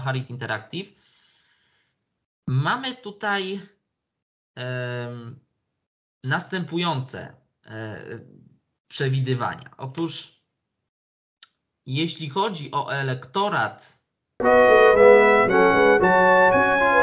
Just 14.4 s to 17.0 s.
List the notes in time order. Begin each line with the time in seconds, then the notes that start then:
14.40 B3 F#4 B4 D#5
14.68 A3
14.93 G#3 B3 E5
15.46 F#3 C#4 A4 F#5
15.73 G#3 B4
16.00 F#3 F#4 C#5 A5
16.51 C#4 G#5
16.79 F4
16.92 B4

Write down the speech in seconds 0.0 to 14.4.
Harris Interactive. Mamy tutaj następujące e, przewidywania. Otóż, jeśli chodzi o elektorat,